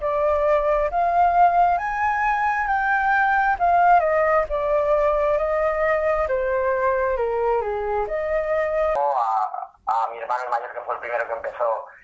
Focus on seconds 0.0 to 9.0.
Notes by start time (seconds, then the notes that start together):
0.00 D5
0.90 F5
1.77 G#5
2.67 G5
3.59 F5
3.99 D#5
4.49 D5
5.37 D#5
6.28 C5
7.16 A#4
7.61 G#4
8.07 D#5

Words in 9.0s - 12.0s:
A, mi hermano el mayor, que fue el primero que empezó,